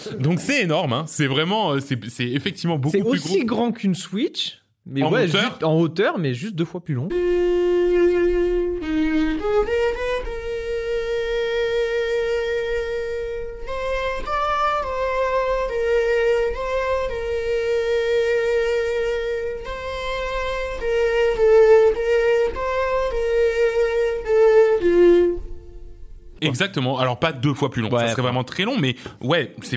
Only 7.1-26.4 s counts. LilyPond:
\new Staff \with { instrumentName = "viola" } { \time 4/4 \tempo 4 = 105 f'2. dis'4 | gis'8 ais'8 b'8 ais'2~ ais'8~ | ais'2.~ ais'8 c''8~ | c''8 d''4 c''4. ais'4~ |
ais'8 c''4 ais'2~ ais'8~ | ais'2 c''2 | ais'4 a'4 ais'4 c''4 | ais'2 a'4 f'4 | }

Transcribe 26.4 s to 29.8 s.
quoi. Exactement. Alors pas deux fois plus long, ça Ouais, serait vraiment très long, mais ouais, c'est